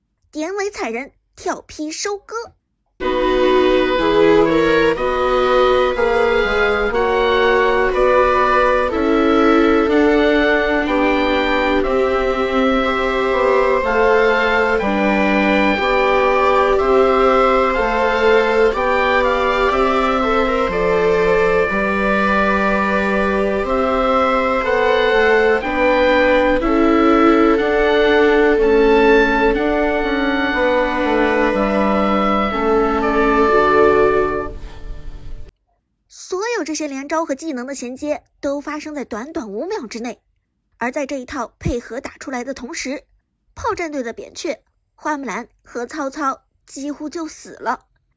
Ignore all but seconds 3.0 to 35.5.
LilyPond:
<<
  \new Staff \with { instrumentName = "oboe" } { \time 4/4 \tempo 4 = 61 b'4. cis''8 dis''4 f''4 | fis''4 d''4 e''4 fis''4 | g''4 e''2 f''4 | g''2 e''4 f''4 |
g''8 f''8 e''4 d''2~ | d''4 e''4 fis''4 g''4 | e''4 fis''4 a''4 fis''4~ | fis''4 e''4. d''4. | }
  \new Staff \with { instrumentName = "viola" } { \time 4/4 fis'4 gis'8 ais'8 b'2 | cis''4 b'4 a'2 | g'2 c''2 | b'4 d''4 c''2 |
d''4. c''4. b'4~ | b'4 c''2 b'4 | a'1 | b'2 a'2 | }
  \new Staff \with { instrumentName = "viola" } { \time 4/4 dis'4 e'4 fis'4 gis'4 | fis'2 e'4 d'4~ | d'4 c'4 g'4 a'4 | d'4 g'2 a'4 |
g'4. a'16 ais'16 a'4 g'4~ | g'2 a'4 d'4 | e'4 d'4 a4 d'4~ | d'2 cis'4 fis'4 | }
  \new Staff \with { instrumentName = "bassoon" } { \time 4/4 b4 e4 b4 ais8 gis8 | ais4 b4 cis'4 d'4 | b4 c'4. b8 a4 | g4 b4 c'4 a4 |
b4 c'4 f4 g4~ | g4 c'4 b8 a8 b4 | cis'4 d'4 cis'4 d'8 cis'8 | b8 a8 g4 a4 d4 | }
>>